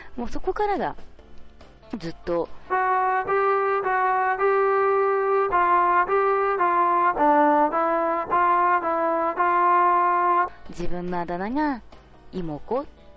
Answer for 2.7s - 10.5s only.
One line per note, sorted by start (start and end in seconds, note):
2.70 3.26 F#4
3.27 3.83 G4
3.83 4.38 F#4
4.38 5.50 G4
5.51 6.07 F4
6.07 6.58 G4
6.58 7.14 F4
7.17 7.71 D4
7.71 8.27 E4
8.31 8.81 F4
8.81 9.36 E4
9.36 10.48 F4